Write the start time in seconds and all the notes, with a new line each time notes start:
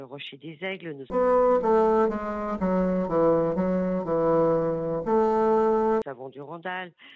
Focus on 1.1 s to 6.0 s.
1.10 B3
1.62 A3
2.08 G#3
2.59 F#3
3.08 E3
3.55 F#3
4.04 E3
5.05 A3